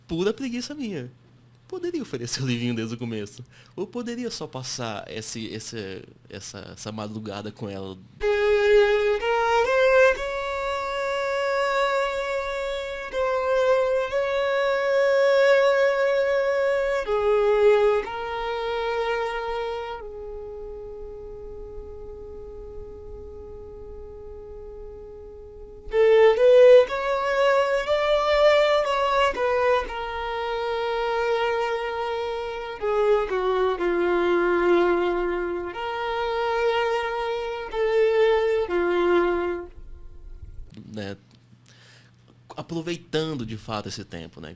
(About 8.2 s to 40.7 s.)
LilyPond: \new Staff \with { instrumentName = "violin" } { \time 4/4 \tempo 4 = 61 gis'4 ais'8 c''8 cis''2~ | cis''4 c''4 cis''2~ | cis''4 gis'4 ais'2 | gis'1~ |
gis'2 a'8 b'8 cis''4 | d''4 cis''8 b'8 ais'2~ | ais'4 gis'8 fis'8 f'2 | ais'2 a'4 f'4 | }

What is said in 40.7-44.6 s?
né? Aproveitando de fato esse tempo, né?